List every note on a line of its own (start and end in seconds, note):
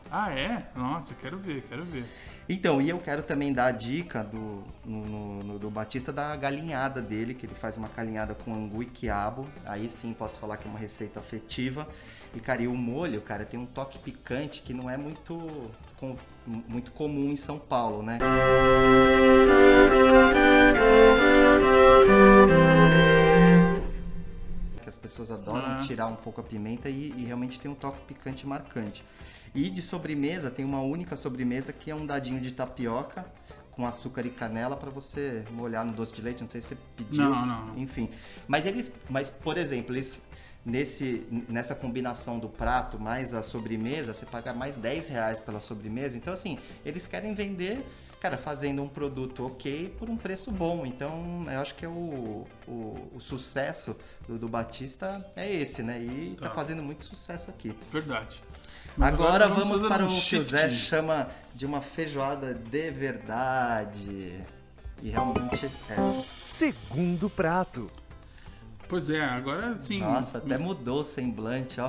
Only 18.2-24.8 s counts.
18.20 19.04 C3
18.20 19.46 C4
18.20 20.77 G4
18.20 19.47 E5
19.04 19.47 C4
19.46 19.87 B3
19.46 19.89 D4
19.46 19.90 F5
19.87 20.30 C4
19.87 20.11 E5
19.94 20.32 C4
20.14 20.34 F5
20.31 20.74 B3
20.31 20.75 D4
20.31 20.73 G5
20.73 21.16 A3
20.73 21.18 C4
20.73 21.19 A4
20.73 21.59 F5
21.16 21.59 B3
21.16 21.60 D4
21.16 22.68 G4
21.60 22.03 C4
21.60 22.06 C4
21.60 22.05 E5
22.06 22.48 G3
22.06 22.48 B3
22.06 22.48 D5
22.48 23.31 E3
22.48 22.91 C4
22.48 23.76 C5
22.68 22.90 G#4
22.91 23.78 G4
22.91 23.77 A#4
23.31 23.74 F3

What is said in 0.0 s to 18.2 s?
Ah, é? Nossa, quero ver, quero ver. Então, e eu quero também dar a dica do, no- no- no- do Batista da galinhada dele, que ele faz uma galinhada com angu e quiabo. Aí sim posso falar que é uma receita afetiva. E, cara, e o molho, cara, tem um toque picante que não é muito, com- muito comum em São Paulo, né?